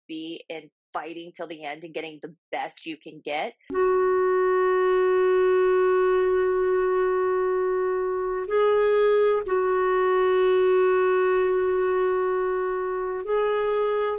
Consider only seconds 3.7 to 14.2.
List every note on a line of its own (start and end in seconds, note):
3.70 8.46 F#4
8.47 9.42 G#4
9.46 13.25 F#4
13.25 14.18 G#4